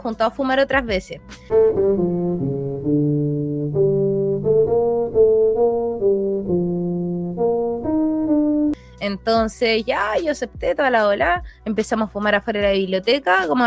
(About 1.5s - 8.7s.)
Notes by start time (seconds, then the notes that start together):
1.50 A3
1.75 G3
1.97 F3
2.39 C#3
2.83 D3
3.74 G3
4.43 A3
4.66 A#3
5.13 A3
5.55 A#3
5.99 G3
6.47 F3
7.37 A#3
7.84 D#4
8.27 D4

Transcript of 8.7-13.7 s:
Entonces ya yo acepté toda la ola, empezamos a fumar afuera de la biblioteca, como